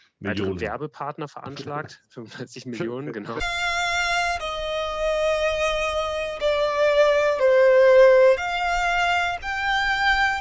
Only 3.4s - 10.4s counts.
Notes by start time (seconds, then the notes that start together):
3.40 F5
4.39 D#5
6.40 D5
7.39 C5
8.37 F5
9.41 G5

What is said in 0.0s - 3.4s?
weitere Werbepartner veranschlagt. 65 Millionen, genau.